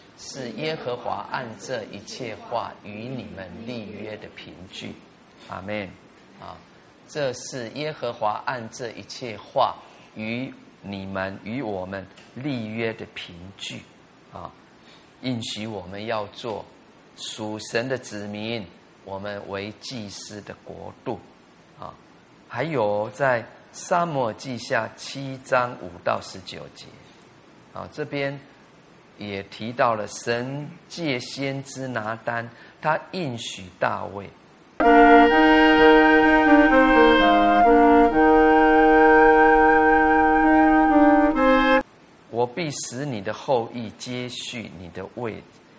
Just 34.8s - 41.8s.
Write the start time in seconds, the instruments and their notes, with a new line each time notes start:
34.80 bassoon A#3, clarinet D4, oboe A#4, flute F5
35.29 clarinet D#4, bassoon D#4, flute G5
35.77 bassoon D#3
36.22 bassoon D#4
36.45 bassoon D4
36.69 bassoon C4, oboe C5
36.93 bassoon A#3
37.19 bassoon G#3, flute F5
37.63 bassoon A#3, clarinet D4, oboe A#4
38.08 bassoon D#3, clarinet D#4, flute G5
40.41 bassoon D#4
40.89 bassoon D4
41.33 bassoon C4, oboe C5, flute G#5